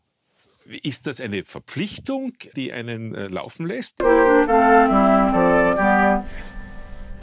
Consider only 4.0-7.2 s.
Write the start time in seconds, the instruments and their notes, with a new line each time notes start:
4.00 bassoon A#3, clarinet E4, oboe G4, flute C5
4.25 clarinet D4
4.46 bassoon A3, clarinet C4, oboe A4, flute F5
4.87 bassoon G3, oboe E4, flute E5
5.31 bassoon F3, oboe A4, flute D5
5.76 bassoon G3, clarinet B3, oboe G4